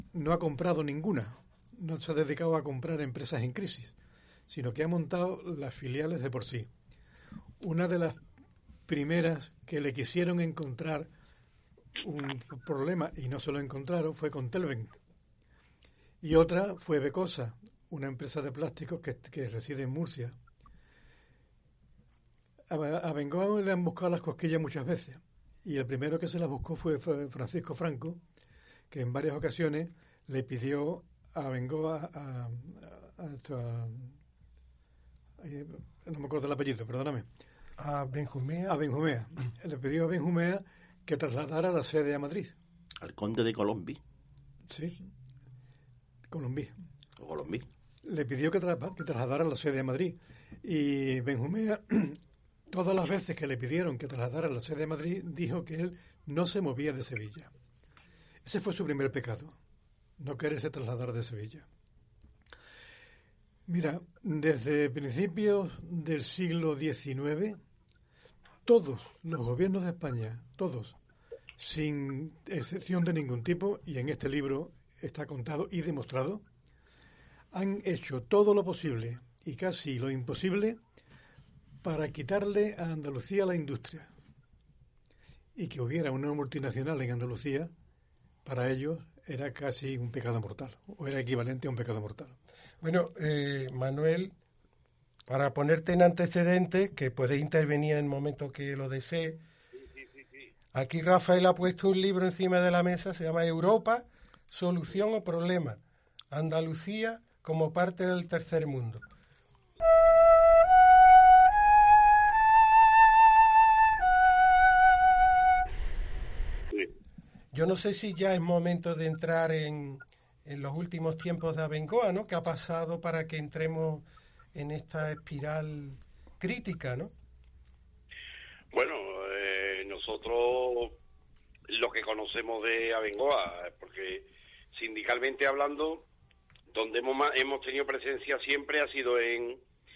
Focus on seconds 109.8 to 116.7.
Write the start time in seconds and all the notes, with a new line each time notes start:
109.80 E5
110.63 F#5
111.47 G#5
112.31 A5
113.99 F#5